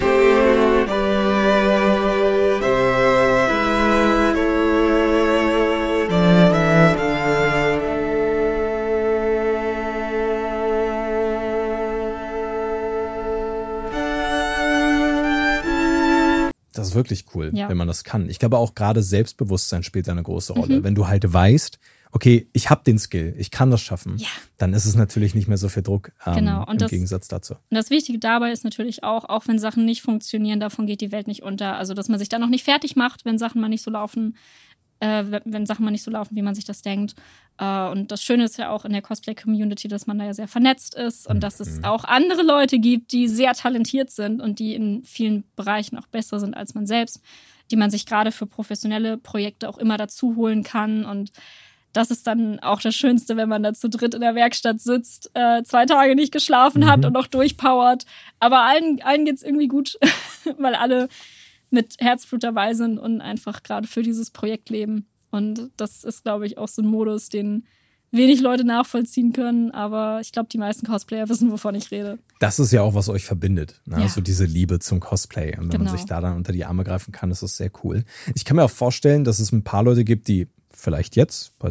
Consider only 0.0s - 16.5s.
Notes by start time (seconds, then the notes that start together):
0.00 A3 C4 G4 C5
0.43 F#4
0.86 G3 G4 B4 D5
2.61 C3 C5 E5
3.47 G#3 E4 B4
4.34 A3 A4 C#5
6.08 F3 D4 D5
6.50 E3 E5
6.97 D3 F5
7.79 A3 E5
8.69 C#4
13.91 D4 F#5
15.22 G5
15.62 C#4 E4 A5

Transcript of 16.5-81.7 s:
Das ist wirklich cool, ja. wenn man das kann. Ich glaube auch gerade Selbstbewusstsein spielt eine große Rolle. Mhm. Wenn du halt weißt, okay, ich habe den Skill, ich kann das schaffen, ja. dann ist es natürlich nicht mehr so viel Druck ähm, genau. und im das, Gegensatz dazu. Und das Wichtige dabei ist natürlich auch, auch wenn Sachen nicht funktionieren, davon geht die Welt nicht unter. Also, dass man sich da noch nicht fertig macht, wenn Sachen mal nicht so laufen, äh, wenn Sachen mal nicht so laufen, wie man sich das denkt. Äh, und das Schöne ist ja auch in der Cosplay-Community, dass man da ja sehr vernetzt ist und mhm. dass es mhm. auch andere Leute gibt, die sehr talentiert sind und die in vielen Bereichen auch besser sind als man selbst, die man sich gerade für professionelle Projekte auch immer dazu holen kann und das ist dann auch das Schönste, wenn man da zu dritt in der Werkstatt sitzt, äh, zwei Tage nicht geschlafen mhm. hat und noch durchpowert. Aber allen, allen geht's irgendwie gut, weil alle mit Herzblut dabei sind und einfach gerade für dieses Projekt leben. Und das ist, glaube ich, auch so ein Modus, den wenig Leute nachvollziehen können, aber ich glaube, die meisten Cosplayer wissen, wovon ich rede. Das ist ja auch, was euch verbindet. Ne? Ja. Also diese Liebe zum Cosplay. Und wenn genau. man sich da dann unter die Arme greifen kann, ist das sehr cool. Ich kann mir auch vorstellen, dass es ein paar Leute gibt, die vielleicht jetzt, weil